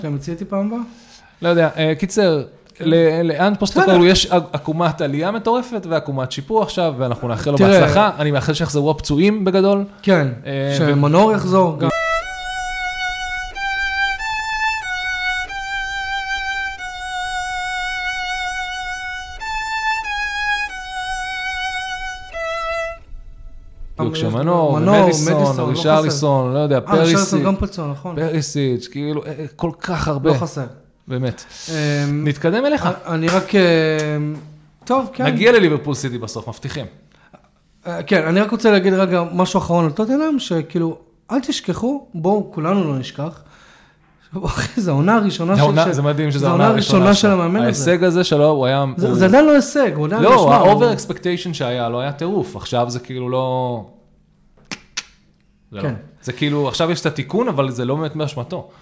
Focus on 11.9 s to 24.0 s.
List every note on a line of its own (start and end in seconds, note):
11.90 12.22 E5
12.22 13.52 F#5
13.55 14.18 G5
14.18 14.81 A5
14.81 15.47 F#5
15.48 16.78 G5
16.78 19.39 F#5
19.40 20.03 A5
20.03 20.68 G#5
20.68 22.32 F#5
22.33 22.98 E5